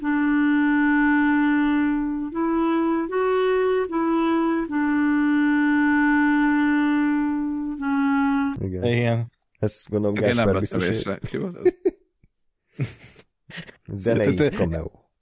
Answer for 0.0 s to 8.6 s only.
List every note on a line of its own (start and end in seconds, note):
0.00 2.31 D4
2.31 3.08 E4
3.08 3.86 F#4
3.89 4.66 E4
4.68 7.77 D4
7.77 8.55 C#4